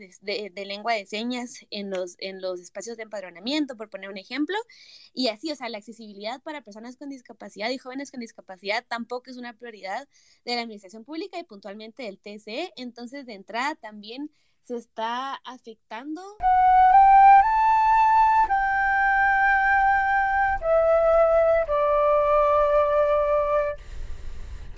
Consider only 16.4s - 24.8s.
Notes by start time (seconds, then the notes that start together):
16.40 F#5
16.92 G5
17.41 A5
18.48 G5
20.61 E5
21.67 D5